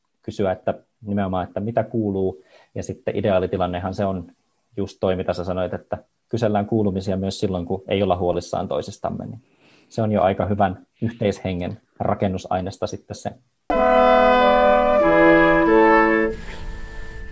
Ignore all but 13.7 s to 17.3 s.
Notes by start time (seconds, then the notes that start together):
13.70 G#3 B3 B4 E5
14.39 D5
15.00 E3 E4 G#4
15.65 A3 A4 C#5